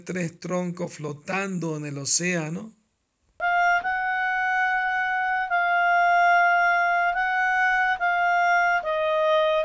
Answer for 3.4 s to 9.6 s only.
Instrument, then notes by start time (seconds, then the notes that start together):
clarinet
3.40 F5
3.82 F#5
5.49 F5
7.13 F#5
7.99 F5
8.82 D#5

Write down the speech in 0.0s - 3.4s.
tres troncos flotando en el océano.